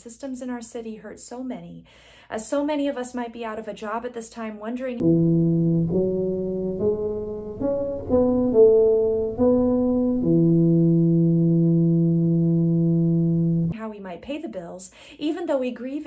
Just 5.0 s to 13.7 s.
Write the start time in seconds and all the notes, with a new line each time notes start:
5.00 E3
5.92 F#3
6.78 G#3
7.60 C#4
8.09 B3
8.52 A3
9.37 B3
10.22 E3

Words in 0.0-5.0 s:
systems in our city hurt so many, as so many of us might be out of a job at this time, wondering